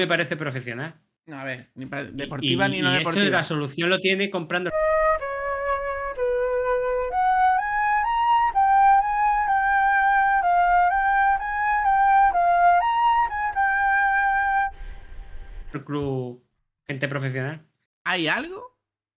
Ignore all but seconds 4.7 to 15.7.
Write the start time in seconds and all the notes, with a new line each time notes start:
4.70 D#5
5.19 C#5
6.16 B4
7.10 F#5
7.58 G#5
8.04 A#5
8.54 G5
9.01 G#5
9.47 G5
10.42 F5
10.89 G5
11.38 G#5
11.84 G5
12.32 F5
12.80 A#5
13.29 G#5
13.54 G5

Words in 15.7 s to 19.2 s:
el club gente profesional. hay algo